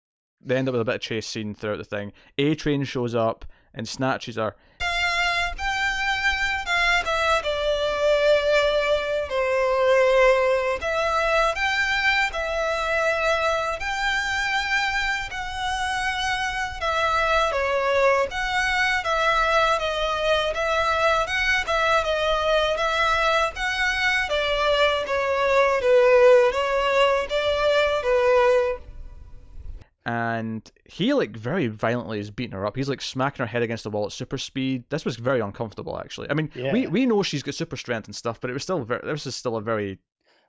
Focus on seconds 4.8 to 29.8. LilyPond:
\new Staff \with { instrumentName = "violin" } { \time 4/4 \tempo 4 = 80 f''4 g''4. f''8 e''8 d''8~ | d''2 c''2 | e''4 g''4 e''2 | g''2 fis''2 |
e''4 cis''4 fis''4 e''4 | dis''4 e''4 fis''8 e''8 dis''4 | e''4 fis''4 d''4 cis''4 | b'4 cis''4 d''4 b'4 | }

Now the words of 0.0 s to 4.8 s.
they end up with a bit of chase scene throughout the thing. A Train shows up and snatches her,